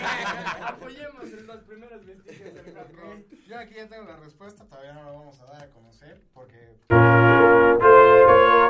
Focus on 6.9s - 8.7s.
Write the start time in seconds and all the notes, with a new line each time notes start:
6.90 A#2 C#4 F4 A#4
7.38 A#3
7.80 A3 F4 C5
8.27 A#3 C#5
8.49 A#4